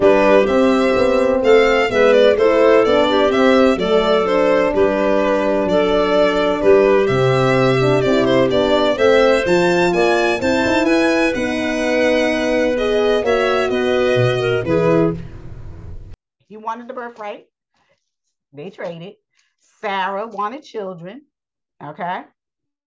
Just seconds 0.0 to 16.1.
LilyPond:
<<
  \new Staff \with { instrumentName = "violin" } { \time 4/4 \tempo 4 = 127 b'4 e''2 f''4 | e''8 d''8 c''4 d''4 e''4 | d''4 c''4 b'2 | d''2 b'4 e''4~ |
e''4 d''8 c''8 d''4 e''4 | a''4 gis''4 a''4 gis''4 | fis''2. dis''4 | e''4 dis''2 b'4 | }
  \new Staff \with { instrumentName = "clarinet" } { \time 4/4 g'2. a'4 | b'4 a'4. g'4. | a'2 g'2 | a'2 g'2~ |
g'2. c''4~ | c''4 d''4 c''4 b'4~ | b'1 | cis''4 b'4. ais'8 gis'4 | }
  \new Staff \with { instrumentName = "horn" } { \time 4/4 d'4 c'2. | b4 e'4 d'4 c'4 | a4 d'2.~ | d'2. c'4~ |
c'8 d'8 e'4 d'4 c'4 | f'2 e'2 | dis'2. gis'4 | fis'2. e'4 | }
  \new Staff \with { instrumentName = "tuba" } { \time 4/4 g4 c'4 b4 a4 | gis4 a4 b4 c'4 | fis2 g2 | fis2 g4 c4~ |
c4 c'4 b4 a4 | f4 ais4 c'8 dis'8 e'4 | b1 | ais4 b4 b,4 e4 | }
>>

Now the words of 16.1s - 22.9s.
He wanted the birthright. They traded. Sarah wanted children. Okay.